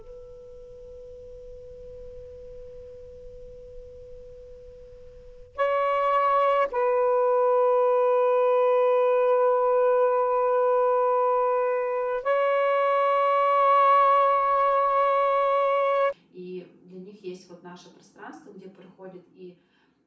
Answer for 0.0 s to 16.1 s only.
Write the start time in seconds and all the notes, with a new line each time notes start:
0.00 B4
5.56 C#5
6.71 B4
12.23 C#5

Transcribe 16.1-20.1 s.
и для них есть вот наше пространство, где проходит и